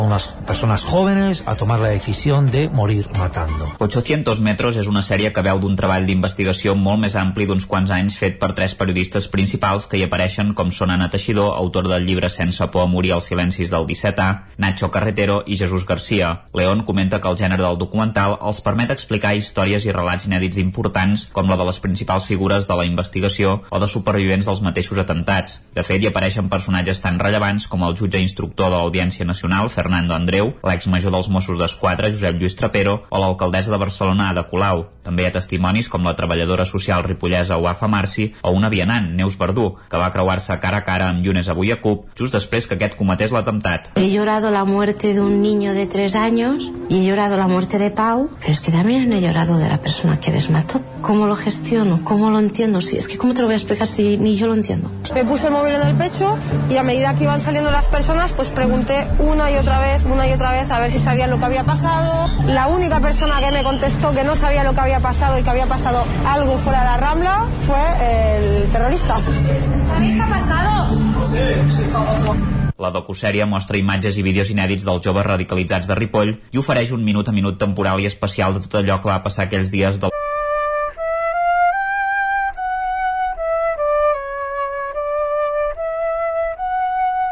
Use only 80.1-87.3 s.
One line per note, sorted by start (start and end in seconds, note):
80.10 80.90 D5
80.96 81.33 E5
81.33 81.71 F5
81.71 82.51 G5
82.55 83.35 F#5
83.36 83.76 E5
83.77 84.13 D5
84.13 84.93 C#5
84.93 85.73 D5
85.75 86.55 E5
86.55 87.31 F#5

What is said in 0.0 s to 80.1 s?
a unas personas jóvenes a tomar la decisión de morir matando? 800 metres és una sèrie que veu d'un treball d'investigació molt més ampli d'uns quants anys fet per tres periodistes principals que hi apareixen com són Anna Teixidor, autor del llibre Sense por a morir als silencis del 17A, Nacho Carretero i Jesús Garcia. León comenta que el gènere del documental els permet explicar històries i relats inèdits importants com la de les principals figures de la investigació o de supervivents dels mateixos atemptats. De fet, hi apareixen personatges tan rellevants com el jutge instructor de l'Audiència Nacional, Fernando Andreu, l'ex-major dels Mossos d'Esquadra, Josep Lluís Trapero, o l'alcaldessa de Barcelona, Ada Colau. També hi ha testimonis com la treballadora social ripollesa Uafa Marci o una vianant, Neus Verdú, que va creuar-se cara a cara amb Llunes Cup just després que aquest cometés l'atemptat. He llorado la muerte de un niño de 3 años y he llorado la muerte de Pau, pero es que también he llorado de la persona que les mató. ¿Cómo lo gestiono? ¿Cómo lo entiendo. Sí, es que ¿cómo te lo voy a explicar si ni yo lo entiendo? Me puse el móvil en el pecho y a medida que iban saliendo las personas, pues pregunté una y otra vez, una y otra vez, a ver si sabían lo que había pasado. La única persona que me contestó que no sabía lo que había pasado y que había pasado algo fuera de la Rambla fue el terrorista. ¿Sabéis qué ha pasado? Sí, sí, está pasando. La docusèrie mostra imatges i vídeos inèdits dels joves radicalitzats de Ripoll i ofereix un minut a minut temporal i especial de tot allò que va passar aquells dies de